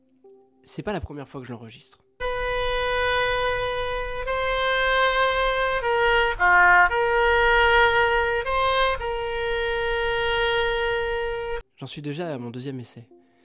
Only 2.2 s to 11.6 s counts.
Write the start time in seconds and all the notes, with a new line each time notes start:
2.20 B4
4.26 C5
5.81 A#4
6.39 F4
6.89 A#4
8.45 C5
8.99 A#4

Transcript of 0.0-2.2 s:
C'est pas la première fois que je l'enregistre.